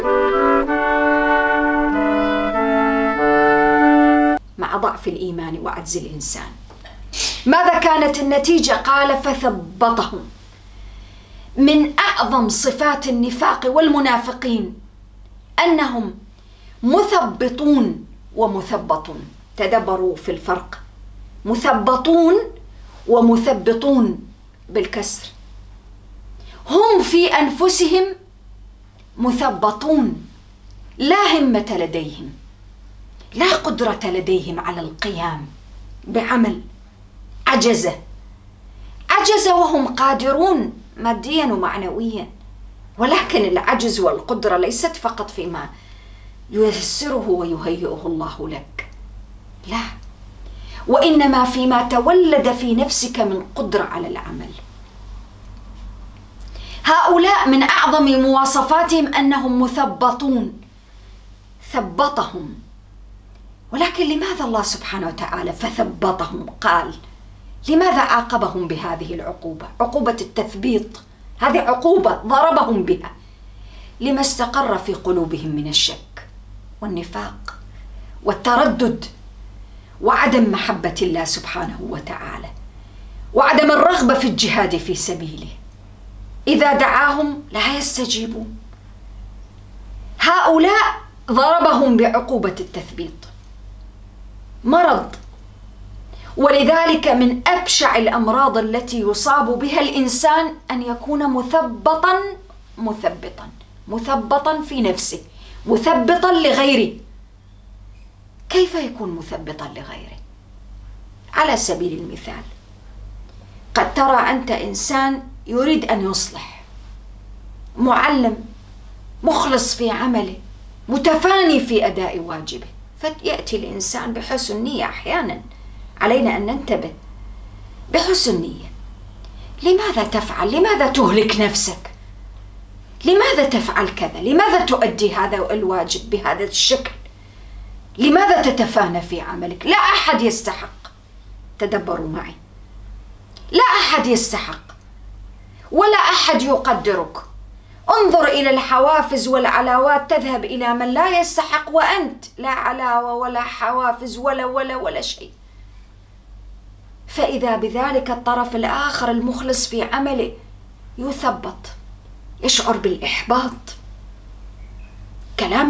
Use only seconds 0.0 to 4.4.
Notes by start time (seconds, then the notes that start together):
0.00 B3 D4 G4 B4
0.31 C#4 E4
0.65 D4 F#4 A4
1.91 G#3 B4 E5
2.52 A3 C#4 A4
3.14 D3 D4 F#5
3.78 D4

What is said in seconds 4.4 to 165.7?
مع ضعف الإيمان وعجز الإنسان. ماذا كانت النتيجة؟ قال فثبطهم. من أعظم صفات النفاق والمنافقين أنهم مثبطون ومثبطون. تدبروا في الفرق. مثبطون ومثبطون بالكسر. هم في أنفسهم مثبطون. لا همة لديهم. لا قدرة لديهم على القيام بعمل. عجزه عجز وهم قادرون ماديا ومعنويا. ولكن العجز والقدرة ليست فقط فيما ييسره ويهيئه الله لك. لا وإنما فيما تولد في نفسك من قدرة على العمل. هؤلاء من أعظم مواصفاتهم أنهم مثبطون ثبطهم. ولكن لماذا الله سبحانه وتعالى فثبطهم؟ قال لماذا عاقبهم بهذه العقوبة؟ عقوبة التثبيط. هذه عقوبة ضربهم بها. لما استقر في قلوبهم من الشك والنفاق والتردد وعدم محبة الله سبحانه وتعالى وعدم الرغبة في الجهاد في سبيله إذا دعاهم لا يستجيبون. هؤلاء ضربهم بعقوبة التثبيط. مرض ولذلك من أبشع الأمراض التي يصاب بها الإنسان أن يكون مثبطا مثبطا مثبطا في نفسه مثبطا لغيره. كيف يكون مثبطا لغيره؟ على سبيل المثال قد ترى أنت إنسان يريد أن يصلح معلم مخلص في عمله متفاني في أداء واجبه فيأتي الإنسان بحسن نيه أحيانا. علينا أن ننتبه بحسن نيه لماذا تفعل؟ لماذا تهلك نفسك؟ لماذا تفعل كذا؟ لماذا تؤدي هذا الواجب بهذا الشكل؟ لماذا تتفانى في عملك؟ لا أحد يستحق. تدبروا معي. لا أحد يستحق. ولا أحد يقدرك. انظر إلى الحوافز والعلاوات تذهب إلى من لا يستحق وأنت لا علاوة ولا حوافز ولا ولا ولا شيء. فإذا بذلك الطرف الآخر المخلص في عمله يثبط يشعر بالإحباط. كلام